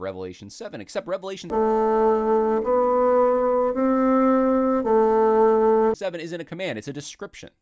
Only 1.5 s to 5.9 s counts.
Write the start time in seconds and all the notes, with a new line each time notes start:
1.50 A3
2.63 B3
3.73 C4
4.83 A3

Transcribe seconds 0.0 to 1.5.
Revelation 7. Except Revelation